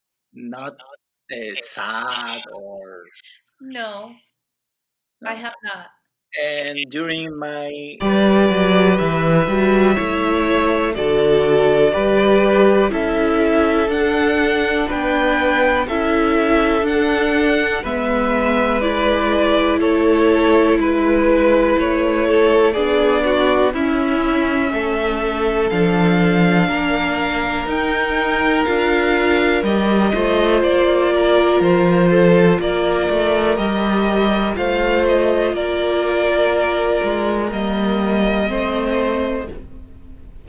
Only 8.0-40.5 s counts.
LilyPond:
<<
  \new Staff \with { instrumentName = "violin" } { \time 4/4 \tempo 4 = 61 d''4 e''2 d''4~ | d''4 e''4 fis''4 g''4 | e''4 fis''4 e''4 d''4 | cis''4 b'4 cis''4 d''4 |
e''2 f''2 | g''4 f''4 dis''4 d''4 | c''4 d''4 dis''4 f''8 dis''8 | d''2 dis''2 | }
  \new Staff \with { instrumentName = "violin" } { \time 4/4 b'2 cis''4 a'4 | b'4 a'2 b'4 | a'2 b'2 | a'4 b'4. a'8 gis'8 fis'8 |
e'4 a'2 ais'4~ | ais'2~ ais'8 c''4 ais'8~ | ais'8 a'8 ais'2 c''4 | ais'2. c''4 | }
  \new Staff \with { instrumentName = "viola" } { \time 4/4 g'4. fis'8 e'4 fis'4 | g'4 e'4 d'2 | e'4 d'4 b4 e'4~ | e'2. d'4 |
cis'2 d'2 | dis'4 f'4 g'8 f'4.~ | f'2 g'4 f'4~ | f'2 ais4 c'4 | }
  \new Staff \with { instrumentName = "cello" } { \time 4/4 g8 fis8 e8 g8 a4 d4 | g4 cis'4 d'4 b4 | cis'4 d'4 gis2 | a4 gis4 a4 b4 |
cis'4 a4 f4 ais4 | dis'4 d'4 g8 a8 ais4 | f4 ais8 a8 g4 a4 | ais4. gis8 g4 a4 | }
>>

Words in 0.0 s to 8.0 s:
not uh, sad or no, no, I have not. And during my